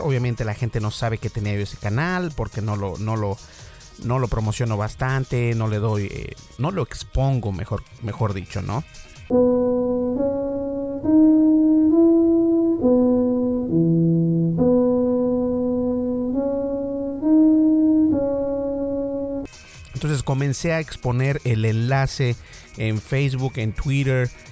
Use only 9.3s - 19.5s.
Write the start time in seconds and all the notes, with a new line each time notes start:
9.30 B3
10.15 C#4
11.04 D#4
11.90 E4
12.81 B3
13.68 E3
14.58 B3
16.33 C#4
17.21 D#4
18.11 C#4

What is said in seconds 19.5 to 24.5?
Entonces comencé a exponer el enlace en Facebook, en Twitter